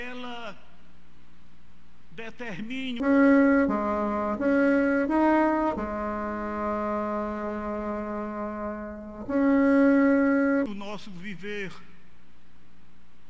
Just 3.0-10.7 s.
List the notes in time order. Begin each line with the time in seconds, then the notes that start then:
3.00 C#4
3.68 G#3
4.38 C#4
5.08 D#4
5.76 G#3
9.27 C#4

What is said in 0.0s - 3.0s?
ela determine